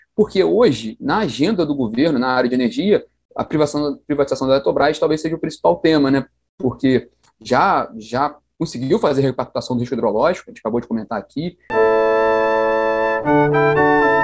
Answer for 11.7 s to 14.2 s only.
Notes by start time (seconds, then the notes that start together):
11.70 A3 E4 C#5 A5
13.23 D3 D4 A4 F#5
13.52 E4 G5
13.75 D4 F#4 A5
14.01 C#4 E4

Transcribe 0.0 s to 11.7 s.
Porque hoje, na agenda do governo, na área de energia, a privatização, privatização da Eletrobras talvez seja o principal tema, né? Porque já, já conseguiu fazer a repactação do risco hidrológico, a gente acabou de comentar aqui,